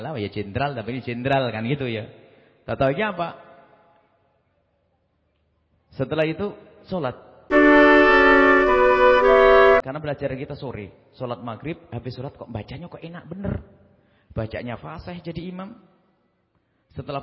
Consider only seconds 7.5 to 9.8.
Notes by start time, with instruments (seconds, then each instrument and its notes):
7.50 bassoon D4, clarinet F#4, oboe A4, flute D5
8.07 bassoon C#4
8.66 bassoon B3, oboe B4
9.19 clarinet G4, oboe C#5
9.26 flute E5